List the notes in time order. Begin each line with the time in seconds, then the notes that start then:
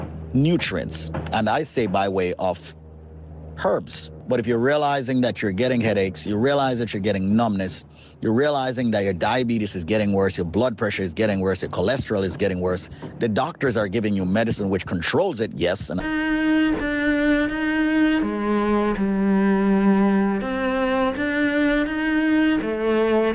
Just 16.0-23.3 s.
16.00 D#4
16.79 D4
17.49 D#4
18.22 G#3
18.96 G3
20.41 C4
21.16 D4
21.86 D#4
22.61 A3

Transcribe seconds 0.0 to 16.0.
nutrients. And I say by way of herbs. But if you're realizing that you're getting headaches, you realize that you're getting numbness, you're realizing that your diabetes is getting worse, your blood pressure is getting worse, your cholesterol is getting worse, the doctors are giving you medicine which controls it, yes, and